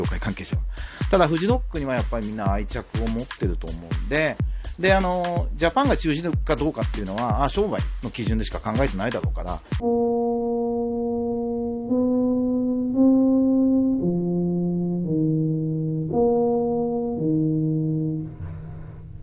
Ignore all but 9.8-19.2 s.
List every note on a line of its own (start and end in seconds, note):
9.80 11.88 A#3
11.88 12.93 B3
12.93 13.99 C4
14.01 15.04 F3
15.04 16.09 D#3
16.12 17.17 A#3
17.17 18.22 D#3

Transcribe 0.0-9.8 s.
業界関係者は。ただ、フジロックにはやっぱりみんな愛着を持ってると思うんで、で、あの、ジャパンが中止かどうかっていうのは、あ、商売の基準でしか考えてないだろうから、